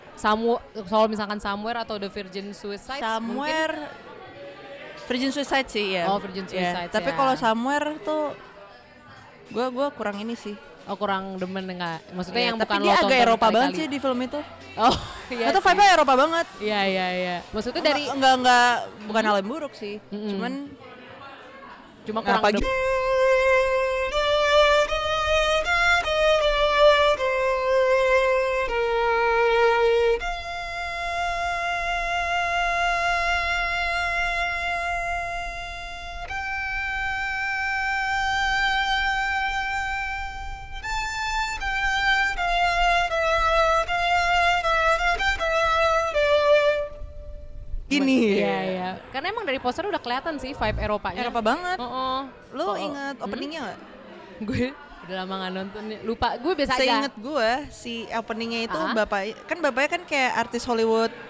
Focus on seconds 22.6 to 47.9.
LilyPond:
\new Staff \with { instrumentName = "violin" } { \time 4/4 \tempo 4 = 79 c''2 d''4 dis''4 | f''8 dis''8 d''4 c''2 | ais'2 f''2~ | f''1~ |
f''2 g''2~ | g''1 | a''4 g''4 f''4 e''4 | f''4 e''8 f''16 g''16 e''4 d''4 | }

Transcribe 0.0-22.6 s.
Somewhere, kalau misalkan Somewhere atau The Virgin Suicide Somewhere Virgin Suicide sih ya. Oh, Virgin Iya, Suicide, Tapi ya. kalau Somewhere tuh gua gua kurang ini sih. Oh kurang demen enggak? Maksudnya Iya, yang tapi bukan dia agak Eropa banget sih di film itu. Oh iya. Atau vibe-nya Eropa banget. Iya iya iya. Maksudnya dari enggak enggak, bukan hal yang buruk sih. Mm-mm. Cuman cuma kurang demen.